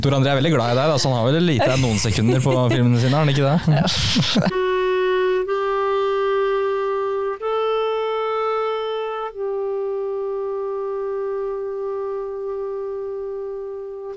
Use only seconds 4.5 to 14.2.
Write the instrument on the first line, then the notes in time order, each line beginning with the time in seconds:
clarinet
4.50 F#4
5.45 G4
7.40 A4
9.31 G4